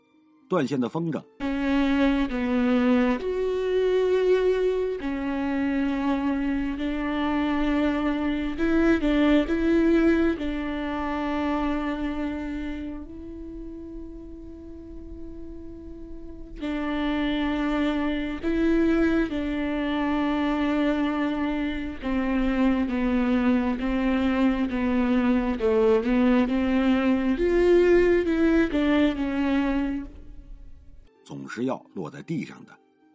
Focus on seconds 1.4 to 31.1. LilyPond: \new Staff \with { instrumentName = "viola" } { \time 4/4 \tempo 4 = 67 cis'4 b4 fis'2 | cis'2 d'2 | e'8 d'8 e'4 d'2~ | d'4 e'2.~ |
e'4 d'2 e'4 | d'2. c'4 | b4 c'4 b4 a8 b8 | c'4 f'4 e'8 d'8 cis'4 | }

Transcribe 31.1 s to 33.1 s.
总是要落在地上的，